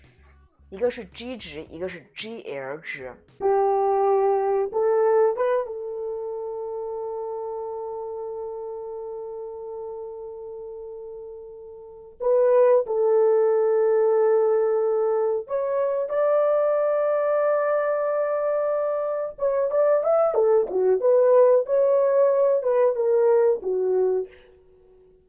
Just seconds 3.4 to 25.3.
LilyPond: \new Staff \with { instrumentName = "horn" } { \time 4/4 \tempo 4 = 92 g'2 a'4 b'8 a'8~ | a'1~ | a'1~ | a'4. b'4 a'4.~ |
a'2~ a'8 cis''4 d''8~ | d''1~ | d''8 cis''8 d''8 e''8 a'8 fis'8 b'4 | cis''4. b'8 ais'4 fis'4 | }